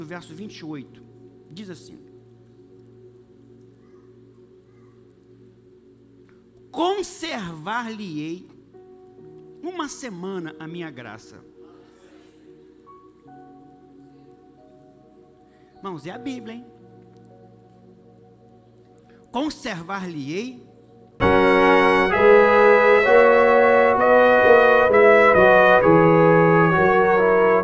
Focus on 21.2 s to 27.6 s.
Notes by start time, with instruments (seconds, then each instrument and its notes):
21.20 tuba F#3, trombone C#4, horn A#4, trumpet F#5
22.09 tuba G#3, trombone G#4, horn B4, trumpet E5
23.02 tuba A#3, trombone F#4, horn C#5
23.96 tuba B3, horn B4, trumpet D#5
24.45 tuba A#3
24.87 tuba G#3, trombone E4, trumpet E5
25.34 tuba F#3, trombone F#4, trumpet D#5
25.81 tuba E3, trombone G#4, trumpet C#5
26.72 tuba F#3, trombone F#4, horn A#4
27.18 trombone E4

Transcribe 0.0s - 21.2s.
verso 28. Diz assim: Conservar-lhe-ei uma semana a minha graça. Irmãos, é a Bíblia, hein? Conservar-lhe-ei